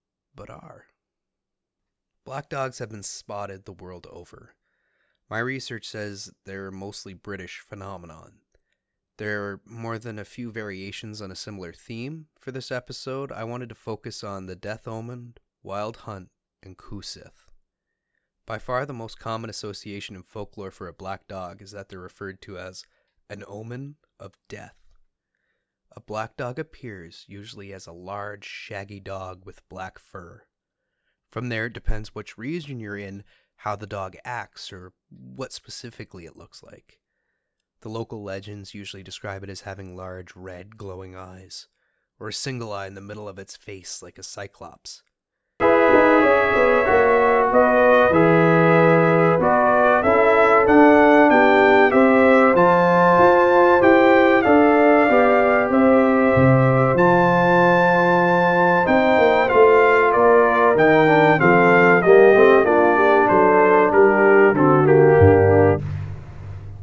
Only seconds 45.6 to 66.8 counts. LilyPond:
<<
  \new Staff \with { instrumentName = "trumpet" } { \time 4/4 \tempo 4 = 95 e''2. dis''4 | e''2 d''4 e''4 | fis''4 g''4 e''4 a''4~ | a''4 g''4 f''2 |
e''2 a''2~ | a''4 g''4 f''4 d''4 | g''4 f''4 dis''4 d''4 | c''4 ais'4 a'8 g'4. | }
  \new Staff \with { instrumentName = "horn" } { \time 4/4 b'4 cis''2 b'4~ | b'2. a'4~ | a'4 g'4 c''2~ | c''2 d''2 |
c''1~ | c''2. ais'4~ | ais'4 a'4 g'4 f'8 g'8 | a'4 g'4 fis'4 d'4 | }
  \new Staff \with { instrumentName = "trombone" } { \time 4/4 gis'2 fis'2 | gis'2 fis'4 e'4 | d'2 g'4 f'4~ | f'4 g'4 a'4 g'4~ |
g'2 f'2~ | f'4 dis'4 f'2 | dis'8 d'8 c'4 ais8 c'8 d'4~ | d'2 c'8 ais4. | }
  \new Staff \with { instrumentName = "tuba" } { \time 4/4 e'8 dis'8 cis'8 b8 ais4 b4 | e2 b4 cis'4 | d'4 b4 c'4 f4 | f'4 e'4 d'4 b4 |
c'4 c4 f2~ | f4 c'8 ais8 a4 ais4 | dis4 f4 g8 a8 ais4 | fis4 g4 d4 g,4 | }
>>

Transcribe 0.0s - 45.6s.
but are. Black dogs have been spotted the world over. My research says they're mostly British phenomenon. There are more than a few variations on a similar theme. For this episode, I wanted to focus on the Death Omen, Wild Hunt, and Cù-sìth. By far the most common association in folklore for a black dog is that they're referred to as an omen of death. A black dog appears usually as a large, shaggy dog with black fur. From there, it depends which region you're in, how the dog acts, or what specifically it looks like. The local legends usually describe it as having large, red, glowing eyes, or a single eye in the middle of its face like a cyclops.